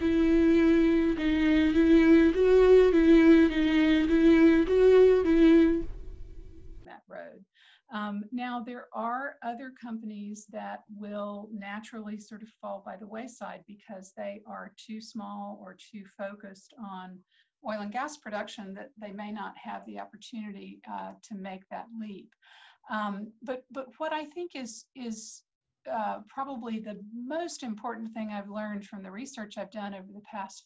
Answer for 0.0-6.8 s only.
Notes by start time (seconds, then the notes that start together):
0.00 E4
1.17 D#4
1.74 E4
2.34 F#4
2.92 E4
3.50 D#4
4.08 E4
4.66 F#4
5.24 E4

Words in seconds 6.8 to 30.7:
that road. Um, now, there are other companies that will naturally sort of fall by the wayside because they are too small or too focused on oil and gas production that they may not have the opportunity uh, to make that leap. Um, but, but what I think is, is uh, probably the most important thing I've learned from the research I've done over the past